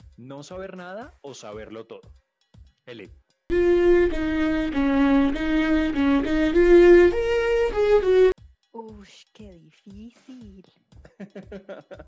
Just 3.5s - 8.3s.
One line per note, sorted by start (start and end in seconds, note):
3.50 4.10 F4
4.11 4.71 D#4
4.73 5.33 C#4
5.33 5.93 D#4
5.94 6.24 C#4
6.24 6.53 D#4
6.53 7.12 F4
7.12 7.72 A#4
7.72 8.02 G#4
8.02 8.32 F#4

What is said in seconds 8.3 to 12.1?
Ush, qué difícil.